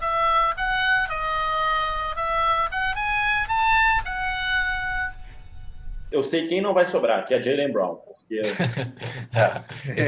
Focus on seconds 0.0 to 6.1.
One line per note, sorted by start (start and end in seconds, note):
0.00 0.54 E5
0.57 1.09 F#5
1.09 2.16 D#5
2.16 2.69 E5
2.71 2.95 F#5
2.95 3.48 G#5
3.48 4.02 A5
4.04 5.12 F#5